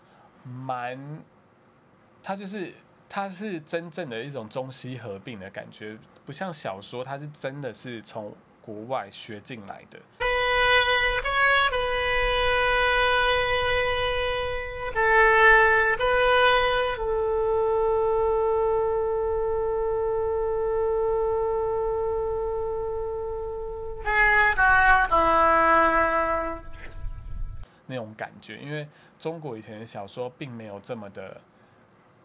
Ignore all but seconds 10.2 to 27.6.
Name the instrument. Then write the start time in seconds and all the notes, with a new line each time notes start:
oboe
10.20 B4
11.23 C#5
11.71 B4
14.94 A4
15.99 B4
16.97 A4
24.04 G#4
24.56 F#4
25.10 E4